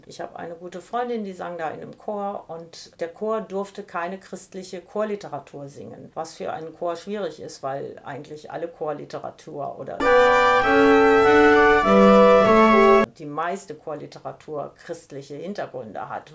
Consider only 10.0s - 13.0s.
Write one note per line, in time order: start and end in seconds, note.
10.00 10.62 B3
10.00 10.63 B4
10.00 10.61 D5
10.00 11.23 G5
10.62 11.23 C#4
10.62 11.84 A4
10.62 11.53 E5
11.23 11.83 D4
11.23 11.83 F#5
11.55 12.45 D5
11.83 12.44 G3
11.83 12.45 B4
11.83 13.04 E5
12.45 13.04 A3
12.45 12.72 A4
12.45 13.04 C#5
12.72 13.02 G4